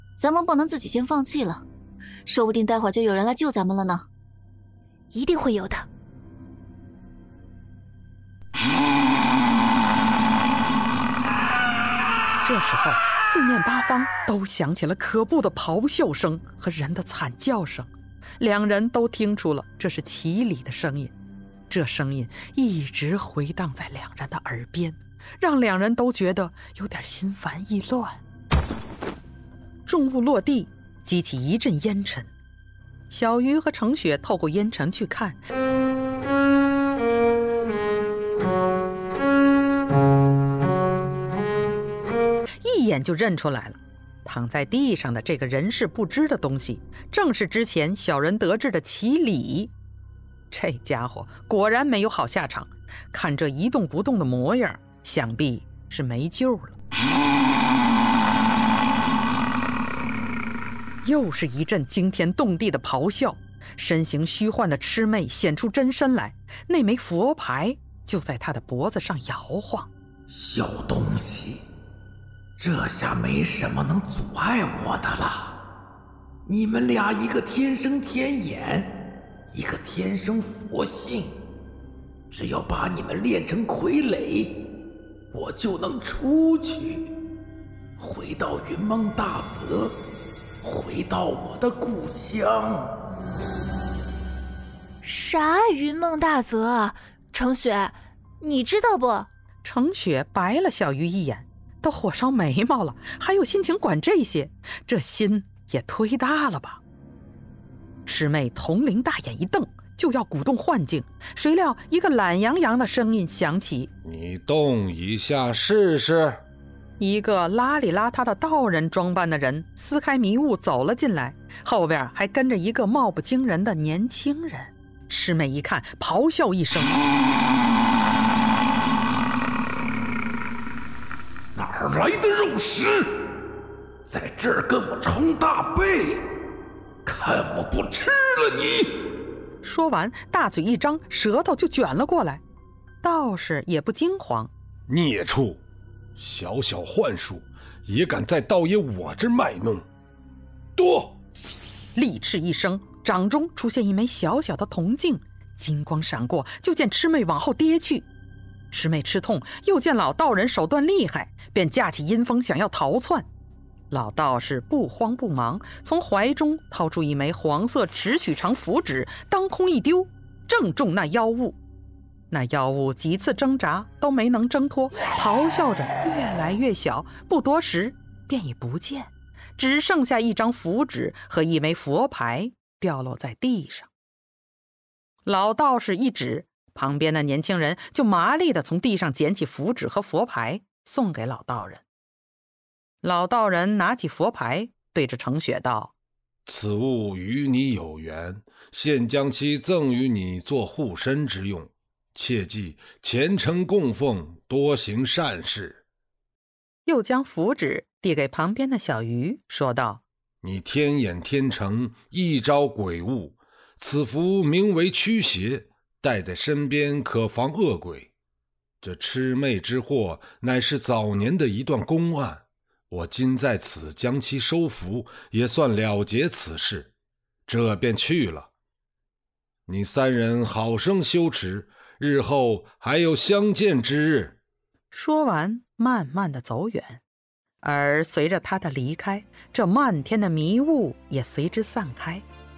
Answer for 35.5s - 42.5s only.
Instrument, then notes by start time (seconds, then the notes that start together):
double bass
35.50 C4
36.24 C#4
36.96 A#3
37.68 G#3
38.43 F#3
39.17 C#4
39.90 C#3
40.62 F#3
41.35 G#3
42.10 A#3